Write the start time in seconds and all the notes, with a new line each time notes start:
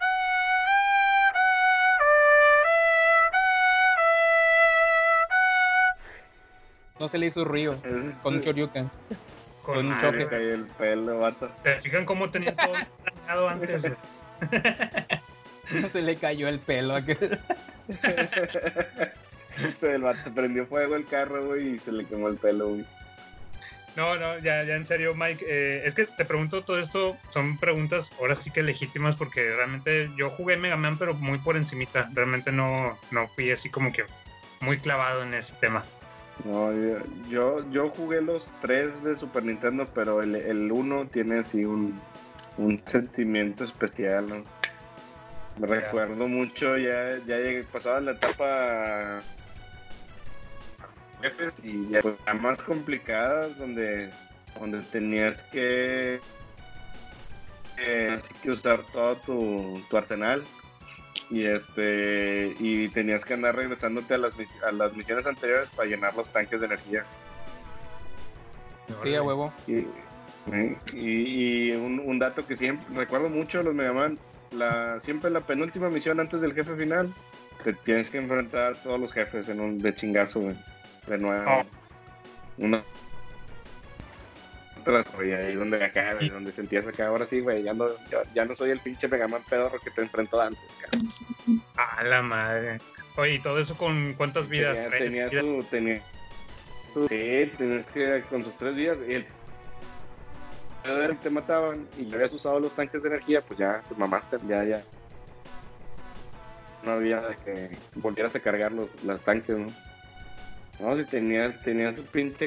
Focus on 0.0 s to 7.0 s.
0.00 F#5
0.66 G5
1.34 F#5
1.99 D5
2.64 E5
3.32 F#5
3.97 E5
5.29 F#5